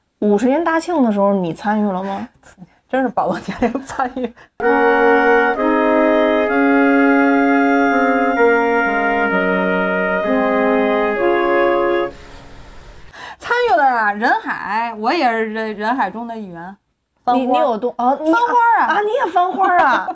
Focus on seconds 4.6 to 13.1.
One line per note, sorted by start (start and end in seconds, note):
4.60 5.54 A#3
4.60 5.55 C#4
4.60 5.55 A#4
4.60 5.55 F#5
5.55 6.48 C4
5.55 6.47 D#4
5.55 8.35 G#4
5.55 6.48 D#5
6.47 10.22 C#4
6.47 7.89 C#4
6.47 9.29 F5
7.90 8.37 C4
8.35 8.83 A#3
8.35 10.23 A#4
8.85 9.30 G#3
9.30 10.23 F#3
9.30 11.15 D#5
10.22 11.17 G#3
10.22 11.15 C4
10.22 12.11 G#4
11.15 12.11 C#3
11.15 12.09 F4
11.15 12.09 C#5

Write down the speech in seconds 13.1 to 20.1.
参与了呀！人海，我也是人人海中的一员。你你有多啊？翻花啊！啊，你也翻花啊？